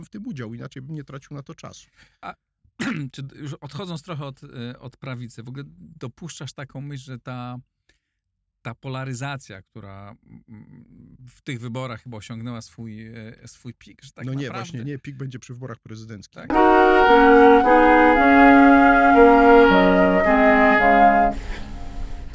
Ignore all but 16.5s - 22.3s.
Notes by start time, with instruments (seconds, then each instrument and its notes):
16.50 bassoon D#4, clarinet F#4, oboe A#4, flute F#5
17.06 bassoon A#3, clarinet C#4
17.62 bassoon B3, clarinet D#4, oboe G#4
18.15 clarinet C#4, bassoon C#4, flute F5
19.13 bassoon A#3, oboe A#4
19.69 bassoon F#3, flute D#5
20.24 bassoon G#3, clarinet C4, oboe G#4
20.76 bassoon C#3, clarinet G#3, flute F5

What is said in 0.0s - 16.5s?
w tym udział inaczej bym nie tracił na to czasu. A czy już odchodząc trochę od, e, od prawicy, w ogóle dopuszczasz taką myśl, że ta, ta polaryzacja, która w tych wyborach chyba osiągnęła swój, e, swój pik, że tak No nie, naprawdę... właśnie, nie, pik będzie przy wyborach prezydenckich, tak?